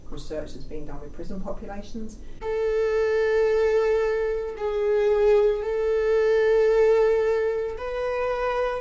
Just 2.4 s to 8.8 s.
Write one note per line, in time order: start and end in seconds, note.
2.41 4.56 A4
4.57 5.62 G#4
5.62 7.76 A4
7.77 8.81 B4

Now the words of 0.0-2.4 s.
research that's being done with prison populations,